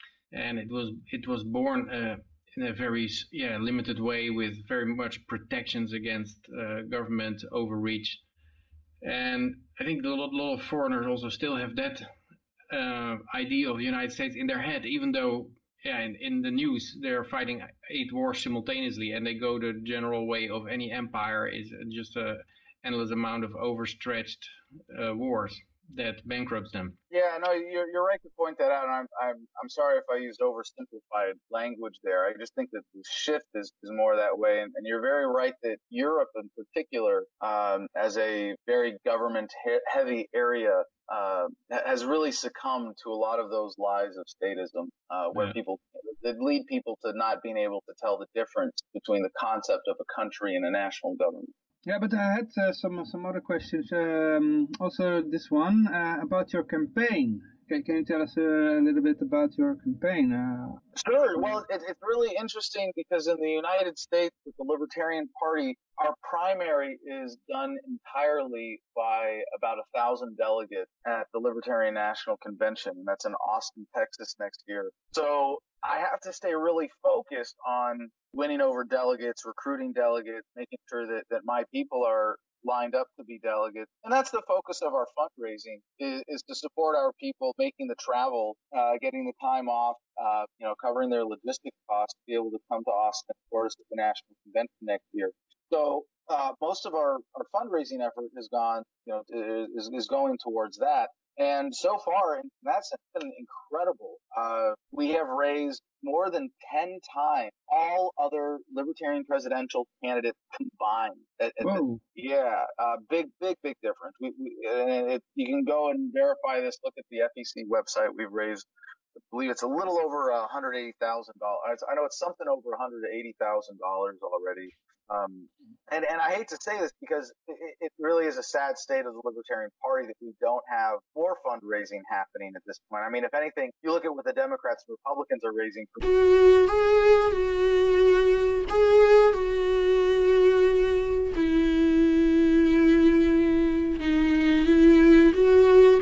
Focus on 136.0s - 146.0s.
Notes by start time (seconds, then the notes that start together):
136.02 F#4
136.67 G#4
137.31 F#4
138.68 G#4
139.33 F#4
141.35 E4
144.00 D#4
144.66 E4
145.33 F#4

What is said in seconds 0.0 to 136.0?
and it was it was born uh, in a very yeah limited way with very much protections against uh, government overreach. And I think a lot, lot of foreigners also still have that uh, idea of the United States in their head even though yeah in, in the news they're fighting eight wars simultaneously and they go the general way of any empire is just a endless amount of overstretched uh, wars that bankrupts them. Yeah, no, you're you're right to point that out. And I'm I'm I'm sorry if I used oversimplified language there. I just think that the shift is, is more that way. And, and you're very right that Europe in particular, um, as a very government he- heavy area, uh, has really succumbed to a lot of those lies of statism, uh, where yeah. people that lead people to not being able to tell the difference between the concept of a country and a national government. Yeah, but I had uh, some some other questions. Um, also, this one uh, about your campaign. Can, can you tell us uh, a little bit about your campaign? Uh, sure. Well, it, it's really interesting because in the United States, with the Libertarian Party, our primary is done entirely by about a thousand delegates at the Libertarian National Convention, and that's in Austin, Texas next year. So I have to stay really focused on winning over delegates, recruiting delegates, making sure that, that my people are lined up to be delegates. And that's the focus of our fundraising is, is to support our people making the travel, uh, getting the time off, uh, you know, covering their logistic costs to be able to come to Austin support us at the national convention next year. So, uh, most of our, our fundraising effort has gone, you know, is, is going towards that. And so far, that's been incredible. Uh, we have raised more than 10 times all other libertarian presidential candidates combined. yeah, uh, big, big, big difference. We, we, it, you can go and verify this. Look at the FEC website. We've raised, I believe it's a little over $180,000. I know it's something over $180,000 already. Um, and, and I hate to say this because it, it, really is a sad state of the Libertarian Party that we don't have more fundraising happening at this point. I mean, if anything, you look at what the Democrats and Republicans are raising for